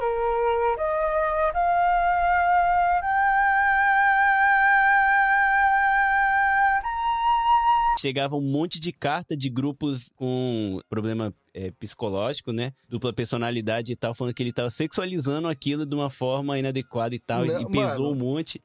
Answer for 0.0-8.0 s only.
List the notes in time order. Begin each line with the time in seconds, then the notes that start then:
0.00 A#4
0.76 D#5
1.53 F5
3.01 G5
6.83 A#5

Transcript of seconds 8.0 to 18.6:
chegava um monte de carta de grupos com problema é, psicológico, né? Dupla personalidade e tal, falando que ele tava sexualizando aquilo de uma forma inadequada e tal, Não, e pesou mano. um monte.